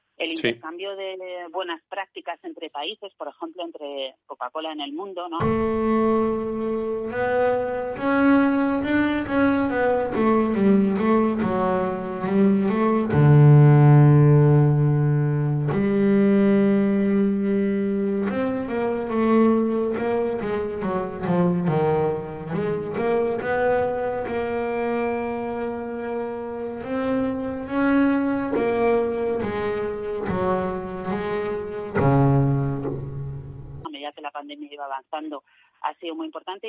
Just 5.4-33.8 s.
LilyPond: \new Staff \with { instrumentName = "double bass" } { \time 4/4 \tempo 4 = 70 a2 b4 cis'4 | d'8 cis'8 b8 a8 g8 a8 fis4 | g8 a8 d2. | g2. c'8 ais8 |
a4 ais8 gis8 fis8 f8 dis4 | gis8 ais8 b4 ais2~ | ais4 c'4 cis'4 ais4 | gis4 fis4 gis4 cis4 | }